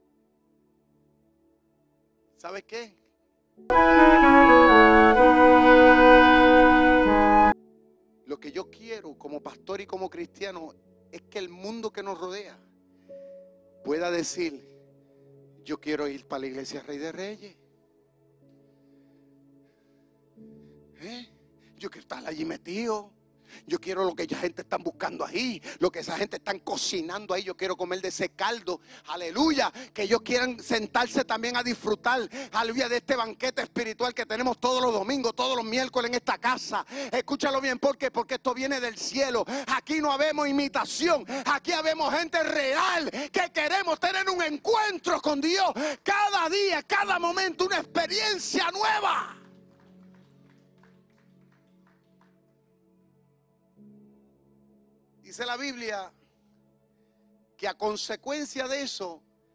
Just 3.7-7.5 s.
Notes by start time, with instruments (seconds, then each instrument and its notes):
3.70 clarinet E4, bassoon E4, oboe B4, flute G#5
3.96 bassoon D#4
4.21 bassoon C#4, oboe C#5
4.45 bassoon B3
4.66 bassoon A3, flute F#5
5.15 bassoon B3, clarinet D#4, oboe B4
7.04 bassoon G#3, flute G#5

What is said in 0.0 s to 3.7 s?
¿Sabe qué?